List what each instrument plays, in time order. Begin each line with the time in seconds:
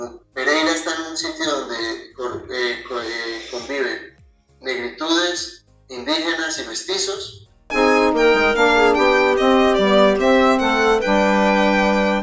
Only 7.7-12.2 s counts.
7.70 bassoon C4, saxophone D#4, clarinet G#4, violin G#5
8.13 bassoon A#3, clarinet A#4, violin G5
8.33 bassoon G#3
8.54 bassoon A#3, saxophone D4, violin F5
8.76 clarinet G#4
8.94 bassoon B3, clarinet G4, violin G5
9.37 saxophone C4, bassoon C4, violin D#5
9.74 bassoon G3, saxophone B3, violin D5
10.18 bassoon C4, saxophone C4, violin E5
10.58 bassoon A3, clarinet A4, violin F#5
10.99 saxophone D4, clarinet B4, violin G5
11.06 bassoon G3